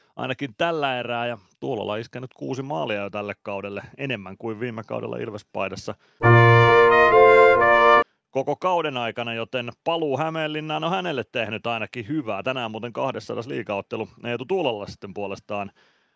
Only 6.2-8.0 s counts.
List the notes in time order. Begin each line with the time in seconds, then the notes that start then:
6.21 A#2 F4 A#4 D5
6.66 A#3
6.90 D#5
7.09 A3 C5 F5
7.54 A#3 A#4 D5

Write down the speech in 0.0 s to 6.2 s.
ainakin tällä erää ja Tuulola iskenyt kuusi maalia jo tälle kaudelle enemmän kuin viime kaudella Ilvespaidassa